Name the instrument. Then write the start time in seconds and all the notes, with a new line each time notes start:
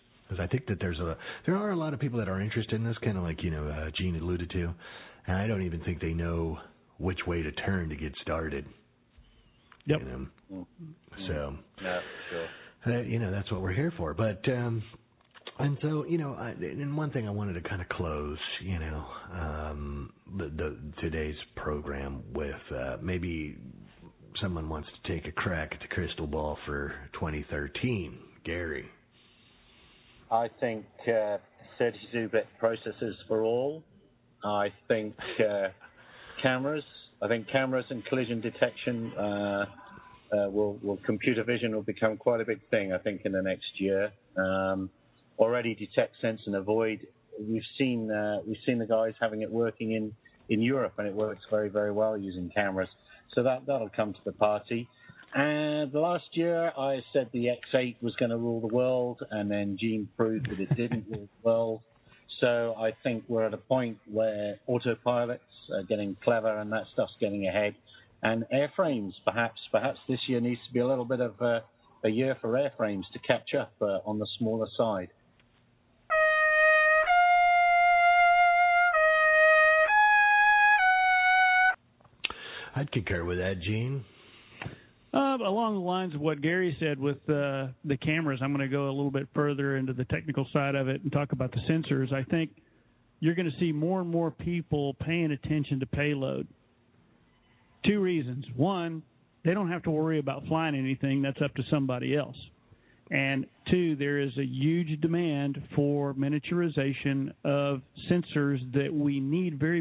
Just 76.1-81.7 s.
trumpet
76.10 D#5
77.05 F5
78.93 D#5
79.87 G#5
80.78 F#5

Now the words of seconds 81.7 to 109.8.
I'd concur with that, Gene. Uh, along the lines of what Gary said with uh, the cameras, I'm going to go a little bit further into the technical side of it and talk about the sensors. I think you're going to see more and more people paying attention to payload. Two reasons. One, they don't have to worry about flying anything, that's up to somebody else. And two, there is a huge demand for miniaturization of sensors that we need very